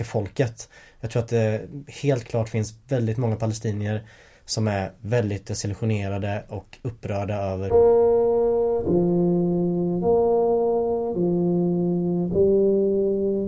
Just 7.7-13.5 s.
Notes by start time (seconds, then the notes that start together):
7.70 A#3
8.86 F3
10.01 A#3
11.15 F3
12.33 G3